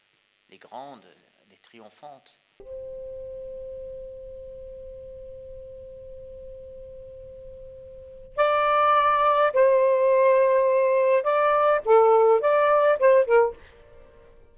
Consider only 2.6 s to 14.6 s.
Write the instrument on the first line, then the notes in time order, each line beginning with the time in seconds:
saxophone
2.60 C5
8.36 D5
9.53 C5
11.23 D5
11.85 A4
12.40 D5
12.98 C5
13.25 A#4